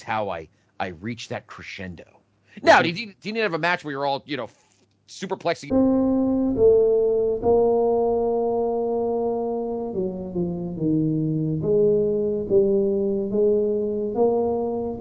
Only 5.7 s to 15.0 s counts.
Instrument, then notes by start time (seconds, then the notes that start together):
tuba
5.70 C4
6.56 A3
7.42 A#3
9.93 F#3
10.34 F3
10.76 D#3
11.62 G#3
12.49 G3
13.31 G#3
14.15 A#3